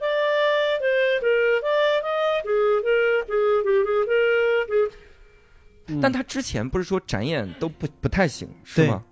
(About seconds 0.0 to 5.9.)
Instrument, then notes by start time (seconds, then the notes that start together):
clarinet
0.00 D5
0.80 C5
1.21 A#4
1.61 D5
2.02 D#5
2.44 G#4
2.82 A#4
3.27 G#4
3.64 G4
3.84 G#4
4.06 A#4
4.68 G#4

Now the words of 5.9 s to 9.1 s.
嗯。但他之前不是说展演都不不太行是吗？